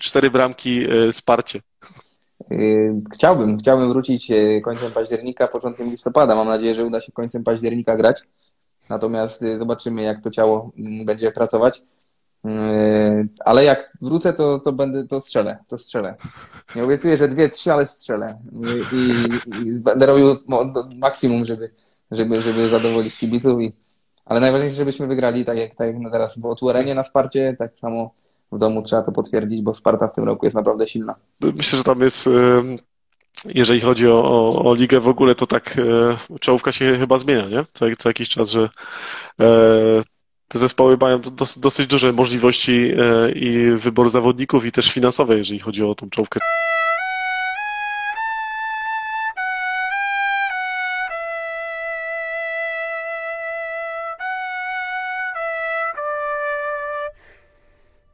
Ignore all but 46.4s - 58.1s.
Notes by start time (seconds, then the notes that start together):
46.40 E5
46.98 F#5
47.56 G#5
48.15 A5
49.36 F#5
49.91 G5
50.50 F#5
51.10 E5
54.19 F#5
55.34 E5
55.96 D5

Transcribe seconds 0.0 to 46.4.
cztery bramki Sparcie? Chciałbym, chciałbym wrócić końcem października, początkiem listopada. Mam nadzieję, że uda się końcem października grać. Natomiast zobaczymy, jak to ciało mm, będzie pracować. Yy, ale jak wrócę, to, to będę, to strzelę, to strzelę. Nie obiecuję, że dwie, trzy, ale strzelę. I, i, i będę robił maksimum, żeby, żeby, żeby zadowolić kibiców. I, ale najważniejsze, żebyśmy wygrali, tak jak, tak jak teraz było tłorenie na Sparcie, tak samo w domu trzeba to potwierdzić, bo Sparta w tym roku jest naprawdę silna. Myślę, że tam jest, jeżeli chodzi o, o, o ligę w ogóle, to tak e, czołówka się chyba zmienia, nie? Co, co jakiś czas, że e, te zespoły mają dosyć duże możliwości e, i wyboru zawodników i też finansowe, jeżeli chodzi o tą czołówkę